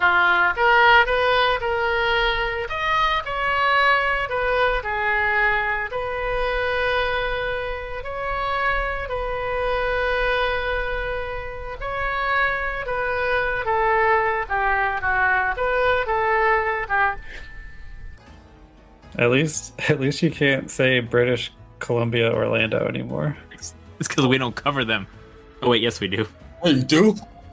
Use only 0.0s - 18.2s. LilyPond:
\new Staff \with { instrumentName = "oboe" } { \time 4/4 \tempo 4 = 112 f'4 ais'4 b'4 ais'4~ | ais'4 dis''4 cis''2 | b'4 gis'2 b'4~ | b'2. cis''4~ |
cis''4 b'2.~ | b'2 cis''2 | b'4. a'4. g'4 | fis'4 b'4 a'4. g'8 | }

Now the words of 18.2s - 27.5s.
At least at least you can't say British Columbia Orlando anymore. It's because we don't cover them. Oh wait, yes we do. What you do?